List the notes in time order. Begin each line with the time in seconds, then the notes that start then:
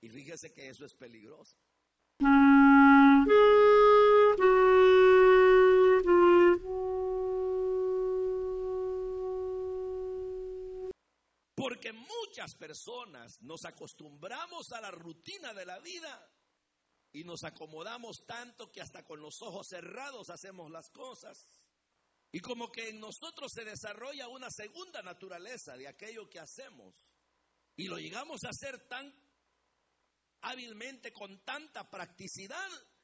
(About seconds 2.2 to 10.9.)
2.20 C#4
3.26 G#4
4.37 F#4
6.03 F4
6.56 F#4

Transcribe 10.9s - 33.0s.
Porque muchas personas nos acostumbramos a la rutina de la vida y nos acomodamos tanto que hasta con los ojos cerrados hacemos las cosas. Y como que en nosotros se desarrolla una segunda naturaleza de aquello que hacemos. Y lo llegamos a hacer tan hábilmente, con tanta practicidad,